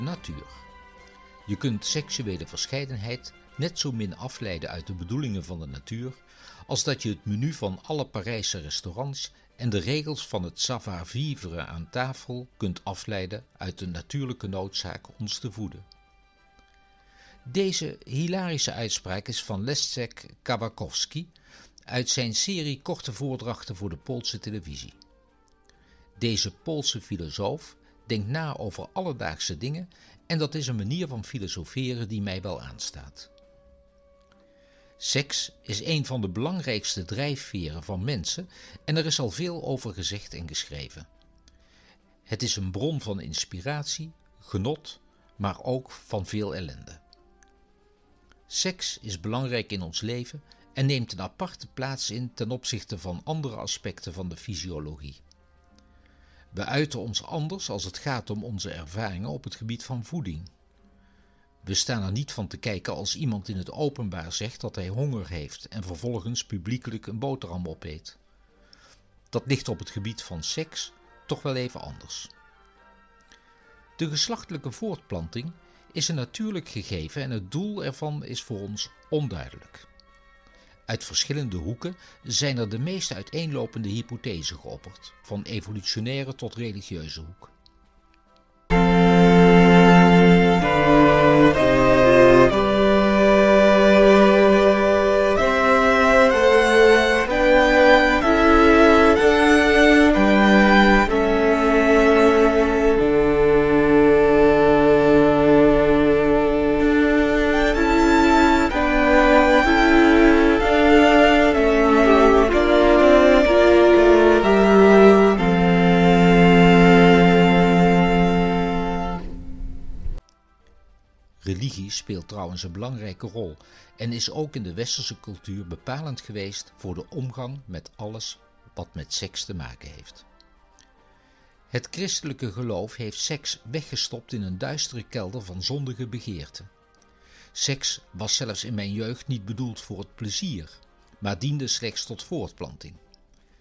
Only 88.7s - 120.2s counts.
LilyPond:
<<
  \new Staff \with { instrumentName = "violin" } { \time 4/4 \tempo 4 = 63 f''2. dis''4 | d''2. e''4 | fis''4 g''4 e''4 fis''4 | g''4 e''2 fis''4~ |
fis''2.~ fis''8. g''16 | a''4 g''2 f''4 | e''4 d''2 e''4 | f''1 | }
  \new Staff \with { instrumentName = "violin" } { \time 4/4 a'2 b'4 c''4 | b'2. c''4~ | c''4 b'4 a'2 | b'4 a'2.~ |
a'1~ | a'4 b'4 a'2~ | a'8 g'8 f'4 ais'2 | a'1 | }
  \new Staff \with { instrumentName = "viola" } { \time 4/4 c'2 d'4 dis'8 f'8 | g'1 | a'4 d'4 e'4 d'4~ | d'4 cis'2 d'4~ |
d'1 | e'4 d'4 e'4 d'4 | cis'4 d'4 f'4 g'4 | c'1 | }
  \new Staff \with { instrumentName = "cello" } { \time 4/4 f2 d4 c4 | g2. c'4 | a4 b4 cis'4 d'4 | g4 a2 d4~ |
d2. d'4 | cis'4 b4 cis'4 d'4 | a4 ais8 c'8 ais8 a8 g4 | f1 | }
>>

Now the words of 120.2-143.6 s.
Religie speelt trouwens een belangrijke rol en is ook in de westerse cultuur bepalend geweest voor de omgang met alles wat met seks te maken heeft. Het christelijke geloof heeft seks weggestopt in een duistere kelder van zondige begeerten. Seks was zelfs in mijn jeugd niet bedoeld voor het plezier, maar diende slechts tot voortplanting.